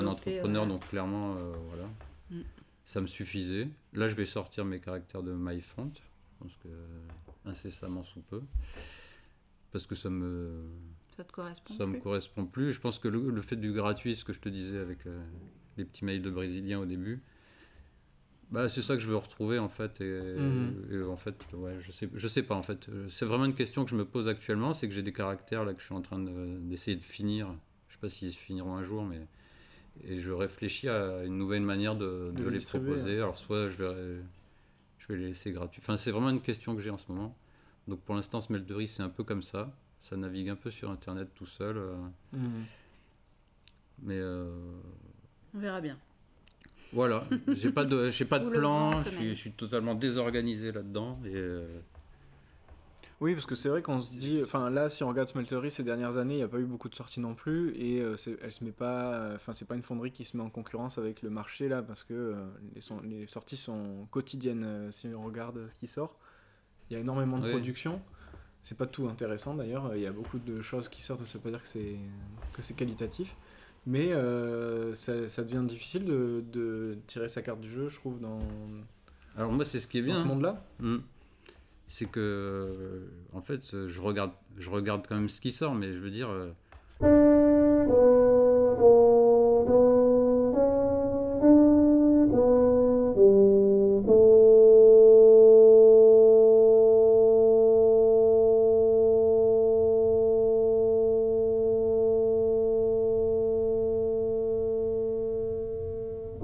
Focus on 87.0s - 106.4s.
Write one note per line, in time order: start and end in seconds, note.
87.02 87.88 D4
87.88 88.76 B3
88.77 89.66 A#3
89.66 90.53 B3
90.53 91.40 C#4
91.40 92.28 D4
92.32 93.15 B3
93.15 94.03 G3
94.06 106.42 A3